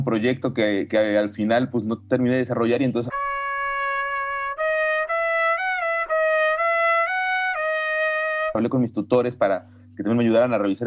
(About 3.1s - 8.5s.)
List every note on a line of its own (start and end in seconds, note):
3.10 4.57 C#5
4.57 5.06 D#5
5.07 5.57 E5
5.57 5.80 F#5
5.80 6.05 E5
6.09 6.57 D#5
6.57 7.06 E5
7.07 7.54 F#5
7.54 8.54 D#5